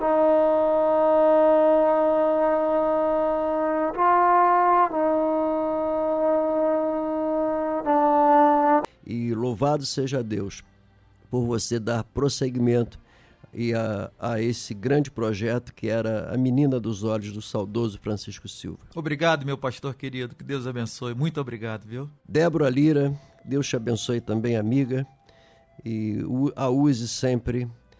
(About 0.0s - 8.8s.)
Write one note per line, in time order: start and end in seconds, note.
0.00 3.93 D#4
3.94 4.90 F4
4.90 7.84 D#4
7.84 8.83 D4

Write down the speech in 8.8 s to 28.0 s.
e louvado seja Deus por você dar prosseguimento e a, a, esse grande projeto que era a menina dos olhos do saudoso Francisco Silva. Obrigado, meu pastor querido, que Deus abençoe. Muito obrigado, viu? Débora Lira, Deus te abençoe também, amiga, e a use sempre